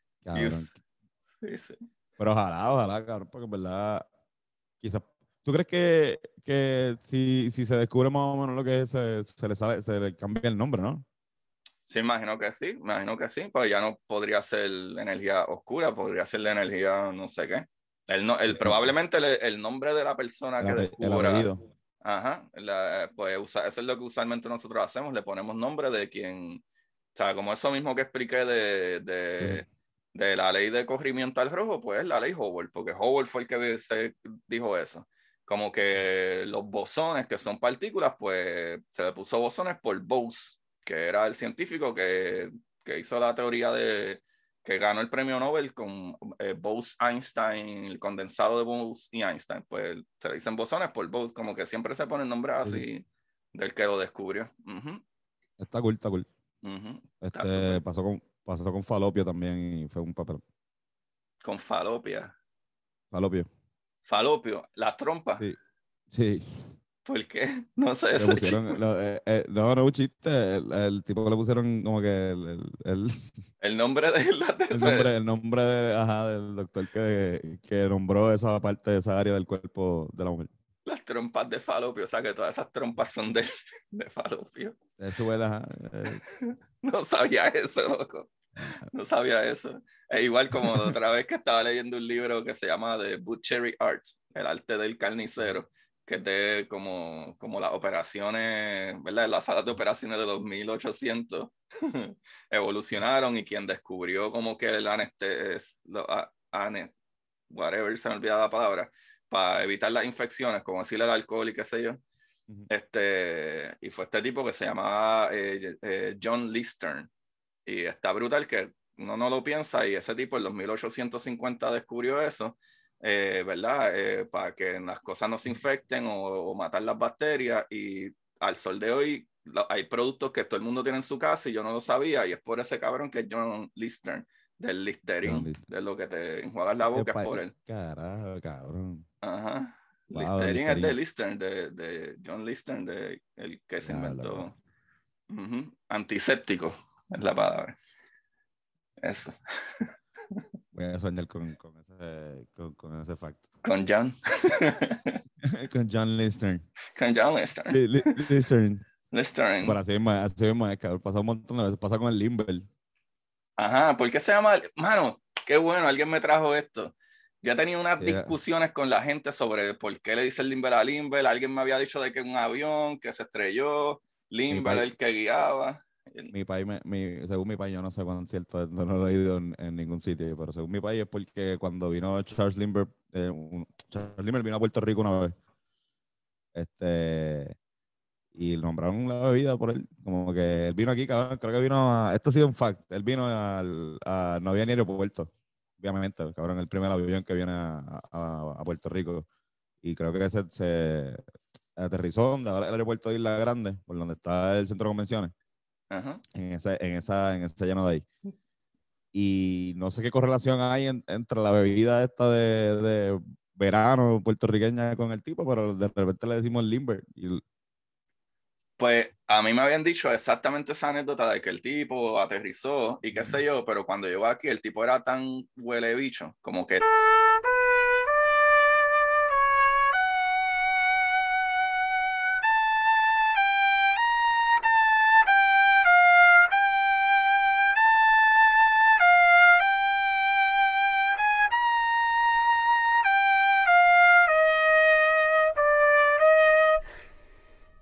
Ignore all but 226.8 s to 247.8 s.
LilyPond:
\new Staff \with { instrumentName = "trumpet" } { \time 4/4 \tempo 4 = 96 a'4 b'4 d''2 | cis''4 fis''2.~ | fis''4 a''4. g''4 ais''8~ | ais''8 a''4 g''4 f''4 g''8~ |
g''4. a''2 f''8~ | f''8 g''2~ g''8 gis''8 ais''8~ | ais''2 g''4 f''4 | dis''2 d''4 dis''4 | }